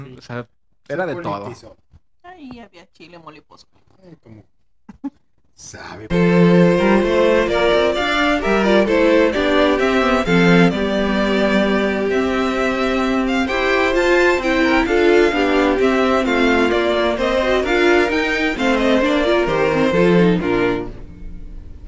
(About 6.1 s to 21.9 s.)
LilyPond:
<<
  \new Staff \with { instrumentName = "violin" } { \time 4/4 \tempo 4 = 130 c''2. d''4 | f''4 e''8 d''8 c''4 d''4 | e''4 f''4 d''2~ | d''4 e''2~ e''8 f''8 |
g''4 a''4 g''4 f''4~ | f''4 e''4 f''4 d''4 | dis''4 f''4 g''4 f''8 dis''8 | d''4 c''2 ais'4 | }
  \new Staff \with { instrumentName = "violin" } { \time 4/4 a'4. ais'8 c''4 ais'4 | d''4 ais'4 a'4 g'4~ | g'4 a'4 g'2~ | g'1 |
c''2~ c''8 ais'8 a'4 | g'2 f'2 | c''4 ais'2 c''4~ | c''8 ais'4. a'4 f'4 | }
  \new Staff \with { instrumentName = "viola" } { \time 4/4 f'1~ | f'8 d'8 g'8 f'8 e'4 d'4 | c'8 b8 c'4 b2~ | b4 c'2. |
g'4 f'4 e'4 f'4 | d'4 c'2 ais4~ | ais8 fis'8 f'4 dis'4 c'4 | d'8 f'8 g'8 c'8 f'8 dis'8 d'4 | }
  \new Staff \with { instrumentName = "cello" } { \time 4/4 f4. g8 a4 ais8 c'8 | d'4 g4 a4 b4 | c'4 f4 g2~ | g4 c'2. |
e'4 f'4 c'4 d'4 | b4 c'4 a4 ais4 | c'4 d'4 dis'4 a4 | ais4 dis4 f4 ais,4 | }
>>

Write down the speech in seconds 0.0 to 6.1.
régimen, sí. o sea, era Se de todo. Ahí había chile y. Eh, como- ¿Sabe